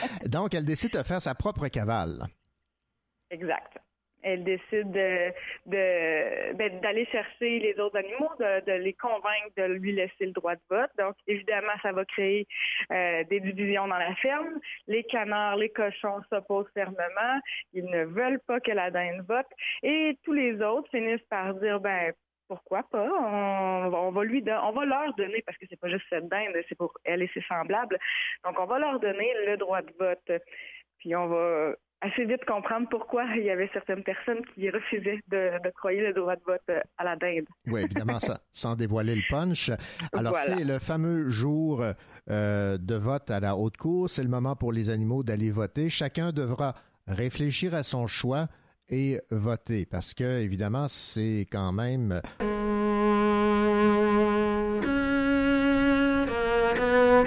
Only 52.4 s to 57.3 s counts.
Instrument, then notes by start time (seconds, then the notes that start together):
cello
52.40 G#3
54.83 C#4
56.27 A#3
56.77 B3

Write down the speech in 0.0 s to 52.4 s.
Donc, elle décide de faire sa propre cavale. Exact. Elle décide de, de ben, d'aller chercher les autres animaux, de, de, les convaincre de lui laisser le droit de vote. Donc, évidemment, ça va créer euh, des divisions dans la ferme. Les canards, les cochons s'opposent fermement. Ils ne veulent pas que la dinde vote. Et tous les autres finissent par dire, ben, pourquoi pas? On, on, va lui on va leur donner parce que c'est pas juste cette dinde c'est pour elle et ses semblables donc on va leur donner le droit de vote puis on va assez vite comprendre pourquoi il y avait certaines personnes qui refusaient de, de croyer le droit de vote à la dinde. Oui, évidemment, ça, sans dévoiler le punch. Alors, voilà. c'est le fameux jour euh, de vote à la haute cour. C'est le moment pour les animaux d'aller voter. Chacun devra réfléchir à son choix et voter parce que, évidemment, c'est quand même